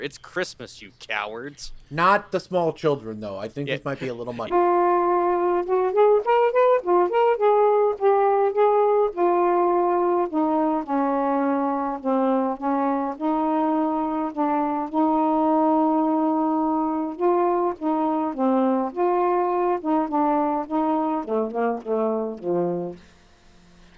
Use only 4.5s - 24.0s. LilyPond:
\new Staff \with { instrumentName = "saxophone" } { \time 4/4 \tempo 4 = 104 f'2 fis'8 gis'8 ais'8 b'8 | f'8 ais'8 gis'4 g'4 gis'4 | f'2 dis'4 cis'4~ | cis'4 c'4 cis'4 dis'4~ |
dis'4 d'4 dis'2~ | dis'2 f'4 dis'4 | c'4 f'4. dis'8 d'4 | dis'4 a8 ais8 a4 f4 | }